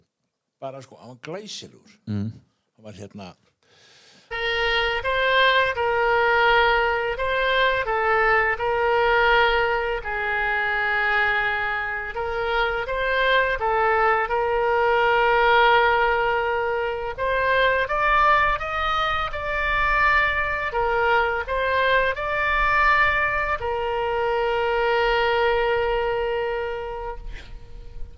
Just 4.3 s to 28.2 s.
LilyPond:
\new Staff \with { instrumentName = "oboe" } { \time 4/4 \tempo 4 = 84 ais'4 c''4 ais'2 | c''4 a'4 ais'2 | gis'2. ais'4 | c''4 a'4 ais'2~ |
ais'2 c''4 d''4 | dis''4 d''2 ais'4 | c''4 d''2 ais'4~ | ais'1 | }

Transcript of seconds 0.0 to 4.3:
Bara sko, hann var glæsilegur. Mm. hann var hérna